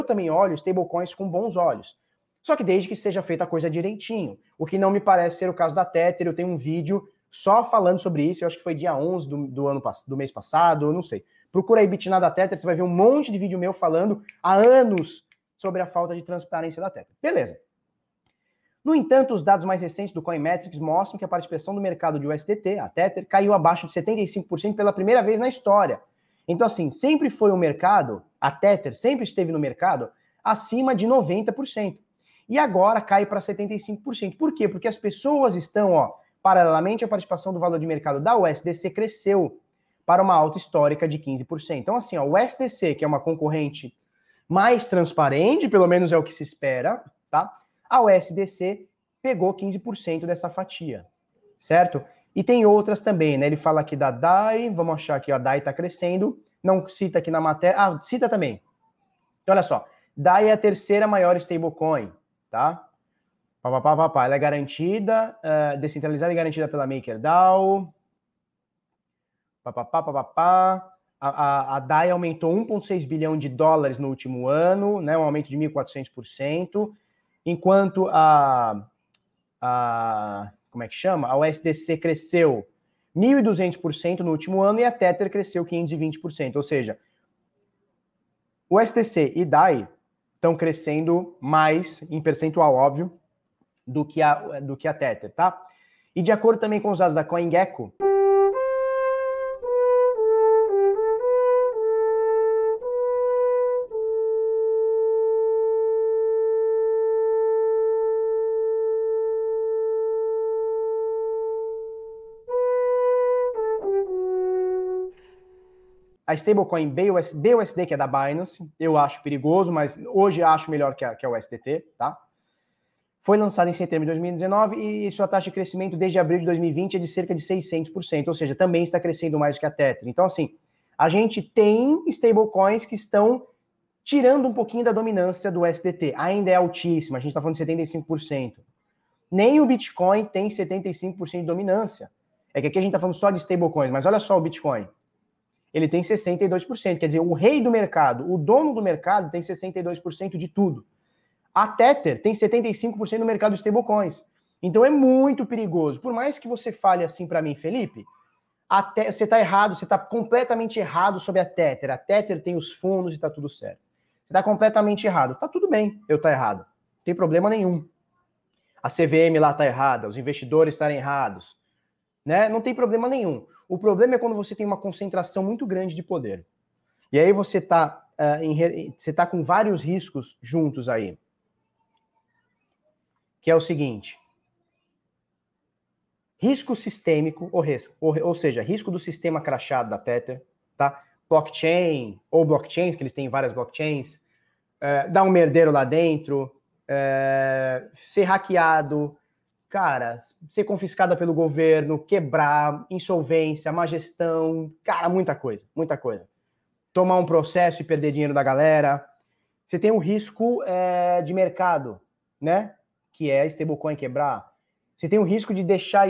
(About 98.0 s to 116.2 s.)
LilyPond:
\new Staff \with { instrumentName = "horn" } { \time 4/4 \tempo 4 = 112 g'4 c''2 b'4 | a'4 g'8 a'8 b'4 a'4~ | a'4 b'2 a'4~ | a'1~ |
a'1~ | a'1~ | a'2. b'4~ | b'4 a'8 g'8 fis'2 | }